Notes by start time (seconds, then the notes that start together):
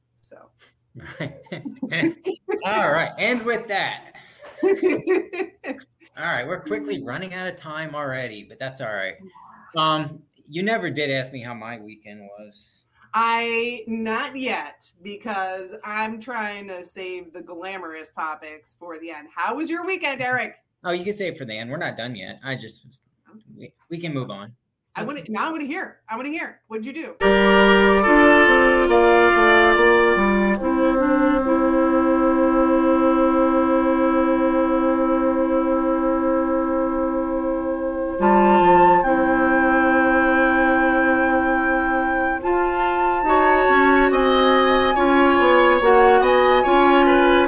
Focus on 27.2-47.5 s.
27.20 G3 G4 A#4 D5
28.02 D4 F4 A4
28.47 C4
28.88 A#3 D5 F5
29.35 A3
29.73 A#3 G5
30.16 G3
30.57 C4 E4 C5
30.97 D4
31.45 E4
38.19 G3 F4 A5
38.60 F3
39.02 C4 E4 G5
42.41 F4 A5
43.23 D#4 F#4 C#5
43.69 C#4
44.10 C4 D#5 G#5
44.94 C#4 F4 C#5
45.39 B3
45.80 A#3 F#4 F#5
46.20 B3 D#5 G#5
46.63 C#4 F4 C#5
47.06 B4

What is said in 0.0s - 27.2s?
So, all right. And with that, all right, we're quickly running out of time already, but that's all right. Um, you never did ask me how my weekend was. I not yet because I'm trying to save the glamorous topics for the end. How was your weekend, Eric? Oh, you can save for the end. We're not done yet. I just we, we can move on. I want to now. I want to hear. I want to hear. What'd you do?